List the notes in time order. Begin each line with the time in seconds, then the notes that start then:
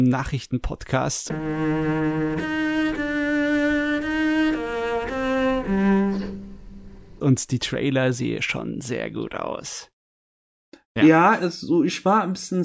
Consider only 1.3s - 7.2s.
1.30 D#3
2.39 D#4
2.95 D4
4.02 D#4
4.53 A#3
5.09 C4
5.66 G3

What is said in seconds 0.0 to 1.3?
Nachrichtenpodcast